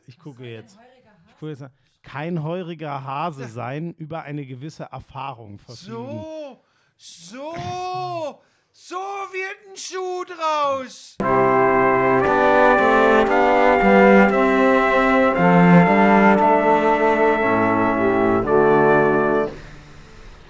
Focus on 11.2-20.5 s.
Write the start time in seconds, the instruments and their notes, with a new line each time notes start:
11.20 cello C3, trombone E4, saxophone G4, trumpet C5
12.20 trombone D4, trumpet D5
12.26 cello B3
12.76 cello A3, trombone C4
13.26 cello B3, trombone D4, trumpet F5
13.81 cello G3, trombone B3
14.29 cello C4, trombone C4, trumpet E5
15.34 cello F3, saxophone A4, trumpet F5
15.84 cello G3, trombone D4
16.39 cello A3, trumpet E5
17.39 cello A2, trombone C#4
17.95 saxophone G4
18.42 cello D3, trombone A3, saxophone F#4, trumpet D5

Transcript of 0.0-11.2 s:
Ich gucke jetzt. Ich gucke jetzt. Kein heuriger Hase sein, über eine gewisse Erfahrung verfügen. So, so, so wird ein Schuh draus.